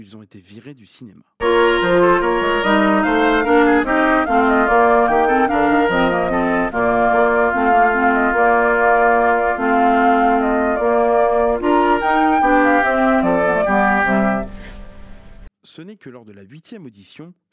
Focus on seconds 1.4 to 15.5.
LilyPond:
<<
  \new Staff \with { instrumentName = "flute" } { \time 4/4 \tempo 4 = 147 cis''4 c''4 cis''4 dis''4 | f''2 dis''4 f''8 dis''8 | d''4 g''4 f''4 dis''4~ | dis''4 d''2 f''4~ |
f''8 dis''8 d''2. | f''2 dis''4 d''4~ | d''4 ais''4 g''4. f''8 | e''4 d''2 e''4 | }
  \new Staff \with { instrumentName = "oboe" } { \time 4/4 ais'4. a'8 ais'2 | c''4 ais'8 gis'8 g'4 f'4~ | f'4 g'8 a'8 ais'2 | a'4 f'2.~ |
f'1~ | f'1~ | f'4 ais'2 g'4~ | g'4 a'4 g'2 | }
  \new Staff \with { instrumentName = "clarinet" } { \time 4/4 f'2. dis'4~ | dis'4 d'4 dis'4 c'4 | ais4. c'8 d'4 c'8 ais8 | c'4 ais2 c'8 ais8 |
c'4 ais2. | c'2. ais4~ | ais4 f'4 dis'4 d'4 | c'4. b16 a16 b4 g4 | }
  \new Staff \with { instrumentName = "bassoon" } { \time 4/4 ais4 f4 ais8 gis8 g4 | a4 ais4 c'4 a4 | ais4 dis4 d8 dis8 f4~ | f4 ais,4 ais4 a4~ |
a4 ais2. | a2. ais4~ | ais4 d'4 dis'4 b4 | c'4 f4 g4 c4 | }
>>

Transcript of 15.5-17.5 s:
Ce n'est que lors de la huitième audition